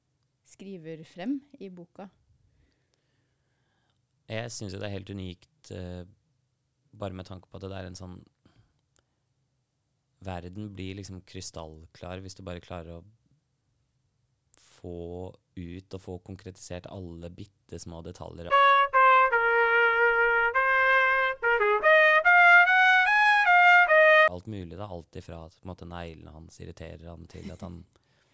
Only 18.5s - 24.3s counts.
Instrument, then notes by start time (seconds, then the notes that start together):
trumpet
18.50 C#5
18.93 C5
19.31 A#4
20.54 C5
21.42 A#4
21.59 G#4
21.82 D#5
22.24 F5
22.66 F#5
23.06 G#5
23.45 F5
23.87 D#5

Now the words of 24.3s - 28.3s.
Alt mulig. da, Alt ifra at neglene hans irriterer han til at han